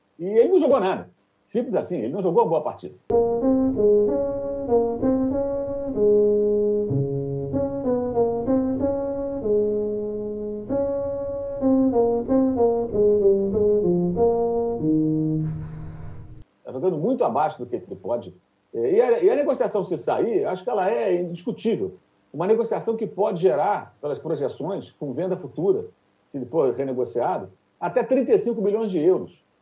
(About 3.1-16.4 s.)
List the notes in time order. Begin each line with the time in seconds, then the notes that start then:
3.10 A#3
3.41 C4
3.76 G#3
4.07 C#4
4.68 A#3
5.01 C4
5.31 C#4
5.94 G#3
6.90 C#3
7.52 C#4
7.84 B3
8.14 A#3
8.46 C4
8.79 C#4
9.42 G#3
10.69 C#4
11.61 C4
11.92 A#3
12.28 C4
12.56 A#3
12.93 G#3
13.20 G3
13.53 G#3
13.83 F3
14.16 A#3
14.79 D#3